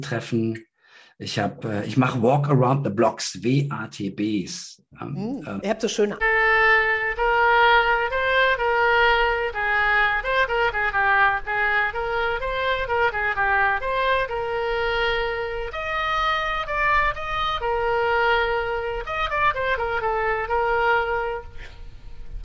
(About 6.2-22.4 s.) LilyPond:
\new Staff \with { instrumentName = "oboe" } { \time 4/4 \tempo 4 = 126 a'2 ais'2 | c''4 ais'2 gis'4~ | gis'8 c''8 ais'8 gis'8 g'4 gis'4 | ais'4 c''4 ais'8 gis'8 g'4 |
c''4 ais'2. | dis''2 d''4 dis''4 | ais'2. dis''8 d''8 | c''8 ais'8 a'4 ais'2 | }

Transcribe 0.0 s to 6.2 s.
Treffen. Ich habe, äh, ich mache Walk Around the Blocks, WATBs. Ähm, hm, äh, Ihr habt so schöne